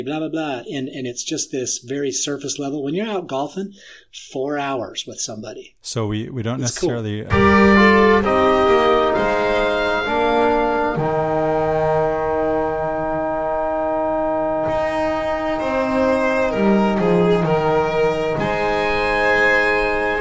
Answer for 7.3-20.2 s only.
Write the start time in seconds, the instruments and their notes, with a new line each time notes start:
7.30 double bass G3, trombone G4, violin A#4, oboe D5
7.75 trombone F4, violin A4
8.22 double bass C4, trombone D#4, violin G4, oboe D#5
8.67 double bass A#3
9.13 double bass G#3, violin C5, oboe F5
10.05 double bass A#3, trombone D4, violin A#4
10.96 double bass D#3, trombone D#4, oboe G5
14.68 double bass D#4
15.59 double bass C4, violin C5
16.51 double bass G3, violin A#4
16.98 double bass F3, violin G#4
17.43 double bass D#3, violin A#4
18.37 double bass G#3, violin C5, oboe G#5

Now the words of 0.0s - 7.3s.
Blah, blah, blah. And, and it's just this very surface level. When you're out golfing, four hours with somebody. So we, we don't necessarily cool.